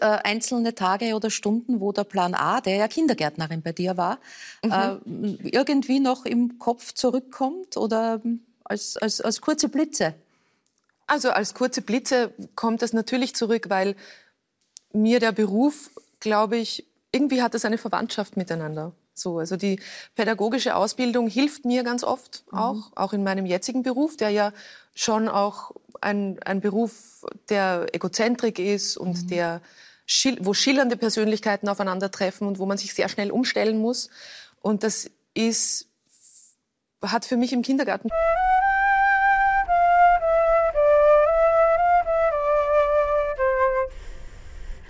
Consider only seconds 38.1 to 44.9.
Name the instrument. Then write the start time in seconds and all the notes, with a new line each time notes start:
flute
38.10 E5
38.35 F#5
38.60 G5
39.66 F5
40.20 E5
40.73 D5
41.26 E5
41.77 F5
42.05 E5
42.31 D5
43.37 C5